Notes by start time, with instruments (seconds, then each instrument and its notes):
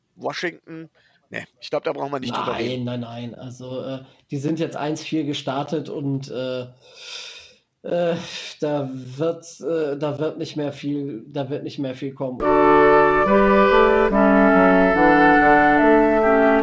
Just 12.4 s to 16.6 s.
12.40 bassoon D3, clarinet F#4, oboe A4, flute D5
13.24 bassoon G3, clarinet G4, oboe B4
13.70 bassoon A3
14.09 bassoon G3, clarinet C#4, oboe A4, flute E5
14.53 bassoon F#3
14.94 bassoon E3, clarinet D4, flute F#5
15.39 bassoon D3
15.77 bassoon A3, flute E5
16.21 clarinet C#4, oboe G4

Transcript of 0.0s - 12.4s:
Washington. Ne, ich glaube, da brauchen wir nicht nein, drüber reden. Nein, nein, nein. Also äh, die sind jetzt 1-4 gestartet und äh, äh, da wird äh, da wird nicht mehr viel da wird nicht mehr viel kommen.